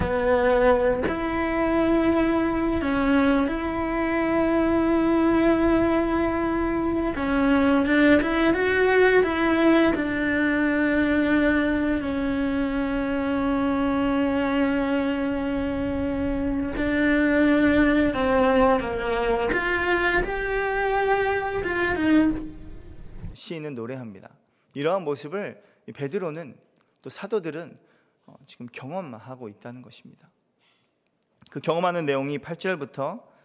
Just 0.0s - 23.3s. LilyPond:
\new Staff \with { instrumentName = "cello" } { \time 4/4 \tempo 4 = 86 b4. e'2~ e'8 | cis'4 e'2.~ | e'2~ e'16 cis'4 d'8 e'16~ | e'16 fis'4 e'4 d'4.~ d'16~ |
d'4~ d'16 cis'2~ cis'8.~ | cis'1 | d'2 c'4 ais4 | f'4 g'2 f'8 dis'8 | }